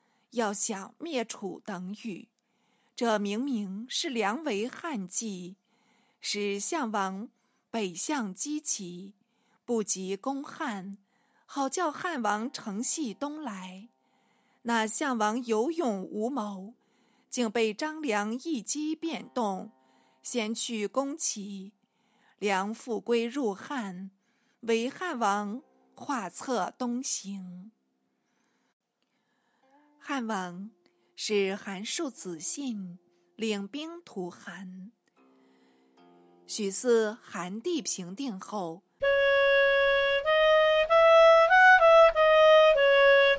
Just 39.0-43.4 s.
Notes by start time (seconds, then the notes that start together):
39.02 C#5
40.24 D#5
40.88 E5
41.49 F#5
41.79 E5
42.14 D#5
42.75 C#5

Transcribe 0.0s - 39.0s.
要想灭楚等语。这明明是梁为汉计，使项王北向击齐，不及攻汉，好叫汉王乘隙东来。那项王有勇无谋，竟被张良一击便动。先去攻齐，梁复归入汉，为汉王画策东行。汉王使韩述子信领兵屠韩，许嗣韩地平定后，